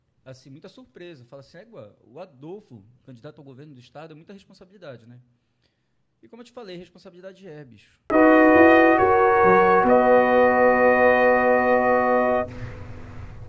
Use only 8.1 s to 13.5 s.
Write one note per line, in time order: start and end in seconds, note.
8.10 8.53 D#4
8.10 12.47 F#4
8.10 8.98 B4
8.10 8.98 D#5
8.54 8.98 E4
8.98 9.43 F#4
8.98 9.85 A#4
8.98 9.85 C#5
9.43 9.83 F#3
9.83 12.44 B3
9.83 12.49 B4
9.83 12.49 D#5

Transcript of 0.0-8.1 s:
assim, muita surpresa. Fala assim, égua, o Adolfo, candidato ao governo do Estado, é muita responsabilidade, né? E como eu te falei, responsabilidade é, bicho.